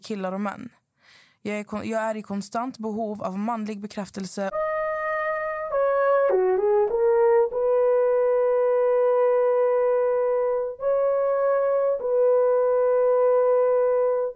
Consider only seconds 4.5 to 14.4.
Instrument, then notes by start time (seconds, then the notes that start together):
horn
4.51 D#5
5.71 C#5
6.29 F#4
6.57 G#4
6.90 A#4
7.51 B4
10.79 C#5
12.00 B4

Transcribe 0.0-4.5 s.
killar och män. Jag är, jag är i konstant behov av manlig bekräftelse